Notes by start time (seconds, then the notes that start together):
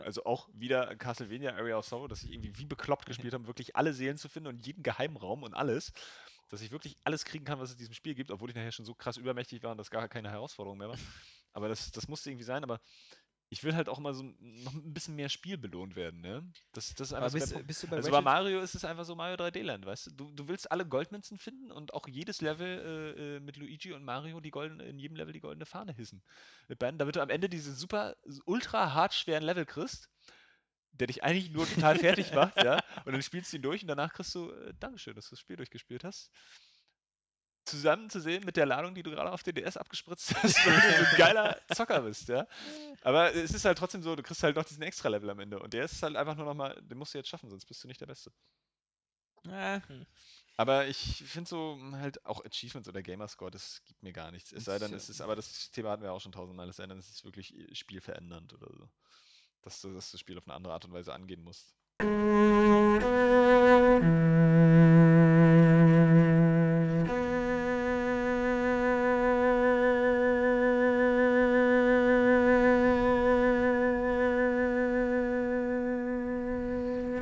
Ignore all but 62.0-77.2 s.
62.00 G#3
63.01 B3
64.01 E3
67.07 B3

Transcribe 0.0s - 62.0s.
Also auch wieder Castlevania Area of Sorrow, dass ich irgendwie wie bekloppt gespielt habe, wirklich alle Seelen zu finden und jeden Geheimraum und alles. Dass ich wirklich alles kriegen kann, was es in diesem Spiel gibt, obwohl ich nachher schon so krass übermächtig war und das gar keine Herausforderung mehr war. Aber das, das musste irgendwie sein, aber ich will halt auch mal so noch ein bisschen mehr Spiel belohnt werden, ne? Das, das ist aber einfach so bist, Punkt. bist du bei Also bei Mario ist es einfach so Mario 3D Land, weißt du? Du, du willst alle Goldmünzen finden und auch jedes Level äh, äh, mit Luigi und Mario die goldene, in jedem Level die goldene Fahne hissen. Beiden, damit du am Ende diese super, ultra hart schweren Level kriegst, der dich eigentlich nur total fertig macht, ja? Und dann spielst du ihn durch und danach kriegst du, äh, Dankeschön, dass du das Spiel durchgespielt hast. Zusammen zu sehen mit der Ladung, die du gerade auf den DS abgespritzt hast, weil du so ein geiler Zocker bist, ja. Aber es ist halt trotzdem so, du kriegst halt noch diesen Extra-Level am Ende. Und der ist halt einfach nur nochmal, den musst du jetzt schaffen, sonst bist du nicht der Beste. Ah, Aber ich finde so hm, halt auch Achievements oder Gamerscore, das gibt mir gar nichts. Es sei denn, es ist, aber das Thema hatten wir auch schon tausendmal, es sei denn, es ist wirklich äh, spielverändernd oder so. Dass du dass du das Spiel auf eine andere Art und Weise angehen musst,